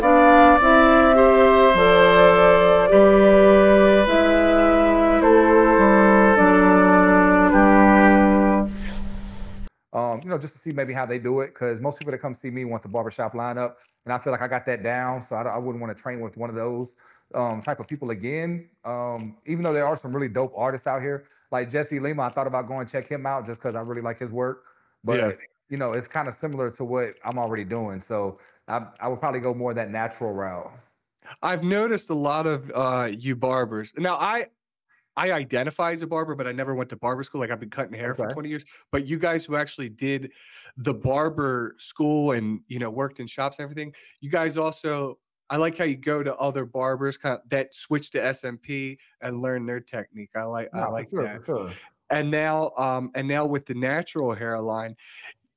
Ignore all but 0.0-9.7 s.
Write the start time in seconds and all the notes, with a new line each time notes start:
0.00 B3 D4 D5 F5
0.60 C4 E4 E5
1.14 G4 C5
1.74 F3 A4 D5
2.88 G3 G4 B4
4.06 G#3 E4 E5
5.20 A3 A4 C5
5.77 G3
6.35 F#3 D4 D5
7.49 G3 G4 B4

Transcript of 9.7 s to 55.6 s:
Um, you know, just to see maybe how they do it, because most people that come see me want the barbershop lineup, and I feel like I got that down. So I, I wouldn't want to train with one of those um, type of people again. Um, even though there are some really dope artists out here, like Jesse Lima, I thought about going check him out just because I really like his work. But Yeah. you know, it's kind of similar to what I'm already doing. So I, I would probably go more that natural route. I've noticed a lot of uh, you barbers. Now, I I identify as a barber, but I never went to barber school. Like I've been cutting hair for 20 years. But you guys who actually did the barber school and you know worked in shops and everything, you guys also. I like how you go to other barbers kind of that switch to SMP and learn their technique. I like No, I like sure, that. sure. And now, um, and now with the natural hairline,